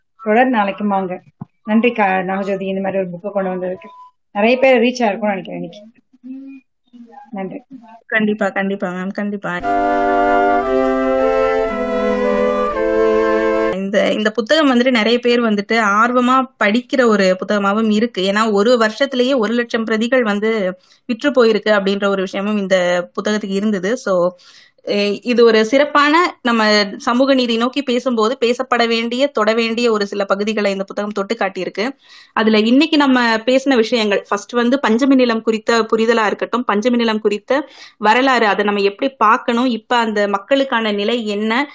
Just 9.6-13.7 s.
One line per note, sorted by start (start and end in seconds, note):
9.60 10.65 B3
9.60 10.65 D4
9.60 11.18 G4
9.60 10.61 F5
10.61 11.67 C4
10.61 11.69 C4
10.61 12.16 E5
11.18 11.68 A4
11.67 12.71 G#3
11.67 12.71 B3
11.67 12.72 B4
12.22 12.74 D5
12.71 13.73 A3
12.71 13.73 E4
12.71 13.73 A4
12.71 13.73 C5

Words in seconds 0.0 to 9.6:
தொடர் நாளைக்கு வாங்க. நன்றி க நவஜோதி இந்த மாதிரி ஒரு புக்கை கொண்டு வந்ததுக்கு. நிறைய பேர் ரீச் ஆயிருக்கும்னு நினைக்கிறேன் இன்னைக்கு. நன்றி. கண்டிப்பா கண்டிப்பா மேம் கண்டிப்பா.